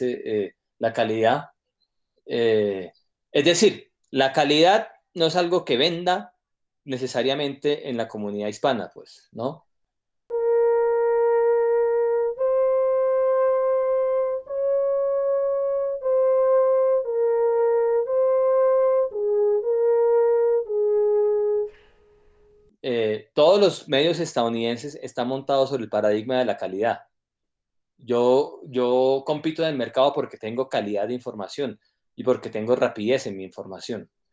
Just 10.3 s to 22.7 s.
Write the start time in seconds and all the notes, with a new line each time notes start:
10.30 A#4
12.37 C5
14.46 C#5
16.01 C5
17.04 A#4
18.06 C5
19.11 G#4
19.62 A#4
20.66 G#4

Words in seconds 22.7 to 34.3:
todos los medios estadounidenses están montados sobre el paradigma de la calidad. Yo, yo compito en el mercado porque tengo calidad de información y porque tengo rapidez en mi información